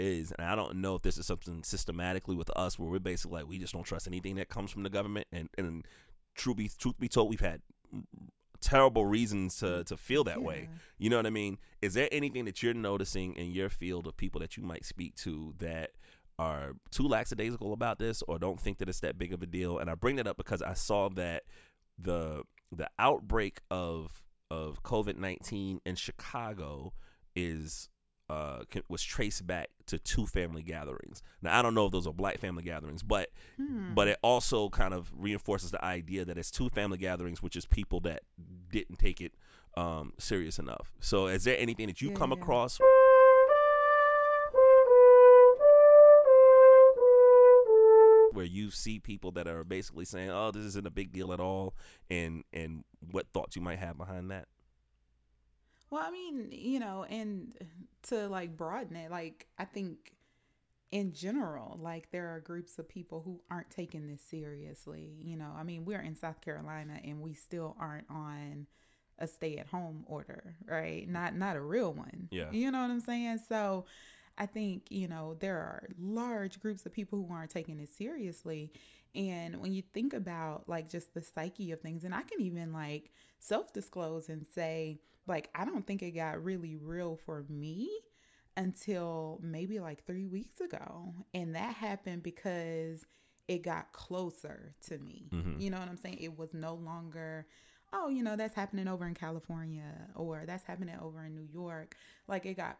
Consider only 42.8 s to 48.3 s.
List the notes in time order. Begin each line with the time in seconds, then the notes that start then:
42.80 C5
43.48 D5
44.54 C5
44.85 B4
45.59 D5
46.24 C5
46.96 B4
47.65 A4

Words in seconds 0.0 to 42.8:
is. And I don't know if this is something systematically with us where we're basically like we just don't trust anything that comes from the government. And and truth be truth be told, we've had terrible reasons to mm. to feel that way. You know what I mean? Is there anything that you're noticing in your field of people that you might speak to that are too lackadaisical about this or don't think that it's that big of a deal? And I bring that up because I saw that the the outbreak of of COVID nineteen in Chicago is uh can, was traced back to two family gatherings. Now I don't know if those are black family gatherings, but Hmm. but it also kind of reinforces the idea that it's two family gatherings, which is people that didn't take it um, serious enough. So, is there anything that you Yeah, come yeah. across